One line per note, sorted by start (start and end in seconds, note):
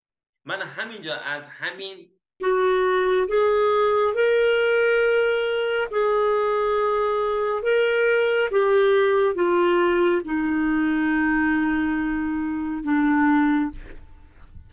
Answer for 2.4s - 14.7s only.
2.40 3.27 F#4
3.27 4.14 G#4
4.14 5.88 A#4
5.91 7.62 G#4
7.62 8.49 A#4
8.51 9.34 G4
9.34 10.21 F4
10.24 12.83 D#4
12.83 13.70 D4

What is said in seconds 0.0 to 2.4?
من همینجا از همین